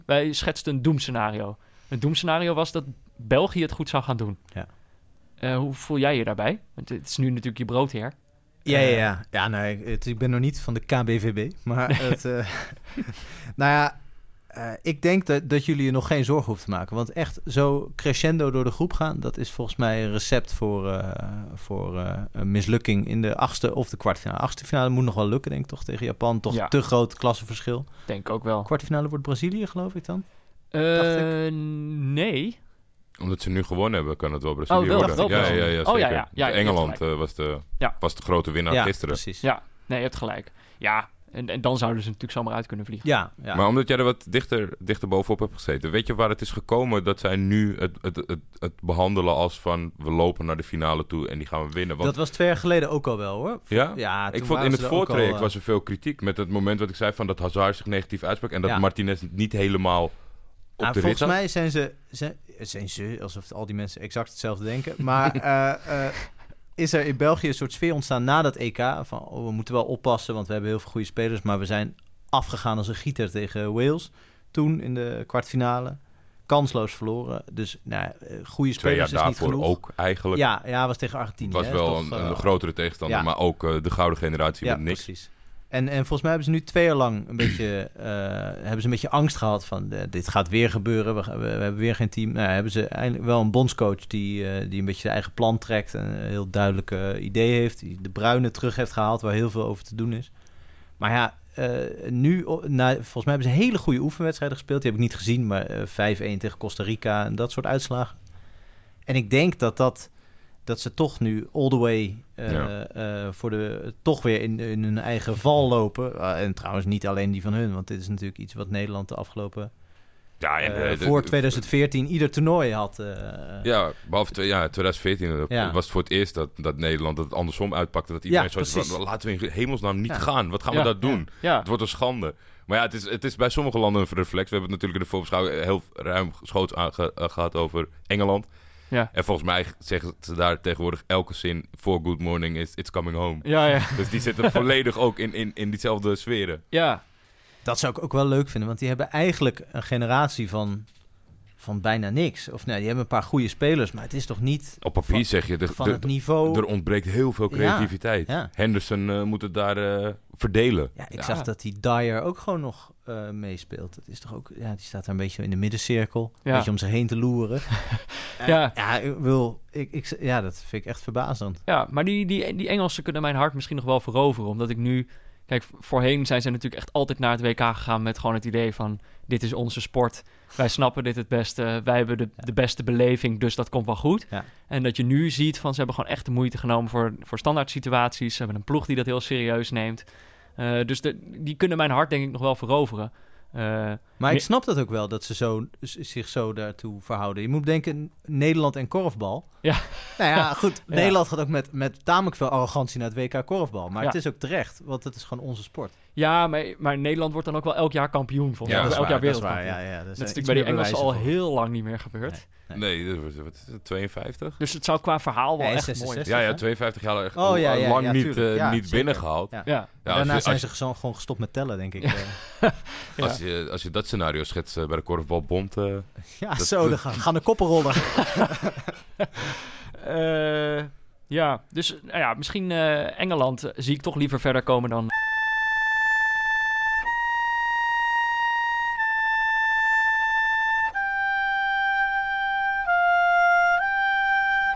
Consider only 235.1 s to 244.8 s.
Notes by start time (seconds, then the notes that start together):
235.10 A5
237.04 A#5
238.96 A5
240.93 G5
242.86 F5
243.78 G5